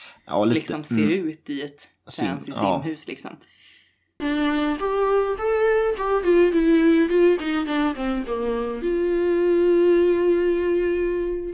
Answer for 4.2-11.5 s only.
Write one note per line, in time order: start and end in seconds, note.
4.20 4.77 D4
4.79 5.36 G4
5.38 5.95 A4
5.97 6.23 G4
6.23 6.52 F4
6.52 7.09 E4
7.09 7.37 F4
7.39 7.66 D#4
7.66 7.94 D4
7.95 8.23 C4
8.26 8.82 A#3
8.82 11.53 F4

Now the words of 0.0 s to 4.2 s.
Ja, lite. liksom ser ut i ett Sim- fancy ja. simhus liksom.